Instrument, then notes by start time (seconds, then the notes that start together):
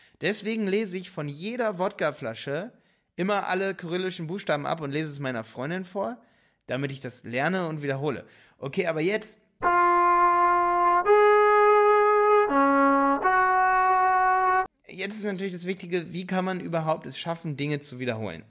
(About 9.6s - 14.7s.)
trombone
9.63 F4
11.05 G#4
12.48 C#4
13.23 F#4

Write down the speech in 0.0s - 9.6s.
Deswegen lese ich von jeder Wodkaflasche immer alle kyrillischen Buchstaben ab und lese es meiner Freundin vor, damit ich das lerne und wiederhole. Okay, aber jetzt